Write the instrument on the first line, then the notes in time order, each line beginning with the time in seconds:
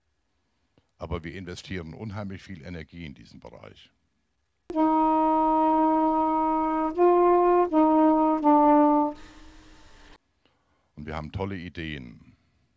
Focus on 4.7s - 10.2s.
saxophone
4.70 D#4
6.93 F4
7.68 D#4
8.40 D4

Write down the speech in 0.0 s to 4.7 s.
Aber wir investieren unheimlich viel Energie in diesen Bereich.